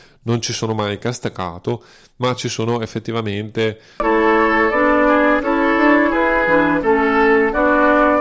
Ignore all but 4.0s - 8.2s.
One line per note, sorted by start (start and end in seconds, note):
4.00 4.70 A3
4.00 4.70 E4
4.00 5.07 A4
4.00 4.70 C#5
4.70 5.40 B3
4.70 5.42 D4
4.70 5.40 D5
5.07 5.42 G#4
5.40 5.75 C#4
5.40 6.47 E4
5.40 6.10 A4
5.40 6.12 C#5
5.77 6.11 D4
6.10 6.46 E4
6.10 6.79 G#4
6.10 6.82 B4
6.46 6.81 E3
6.46 6.82 D4
6.82 7.52 A3
6.82 7.52 C#4
6.82 7.52 A4
6.82 7.53 A4
7.52 8.20 B3
7.52 8.20 D4
7.52 8.20 F#4
7.52 8.20 D5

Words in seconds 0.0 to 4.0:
non ci sono mai castacato, ma ci sono effettivamente